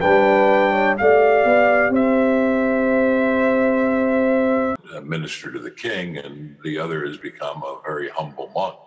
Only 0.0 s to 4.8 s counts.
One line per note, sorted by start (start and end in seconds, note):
0.00 0.99 G3
0.00 0.97 D4
0.00 0.71 B4
0.00 0.95 G5
0.71 0.95 C#5
0.97 1.44 A3
0.97 4.76 G4
0.97 1.92 D5
0.97 1.93 F5
1.44 1.89 B3
1.89 4.75 C4
1.89 4.76 C5
1.89 4.76 E5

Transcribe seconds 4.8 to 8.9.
uh, minister to the king, and the other has become a very humble monk.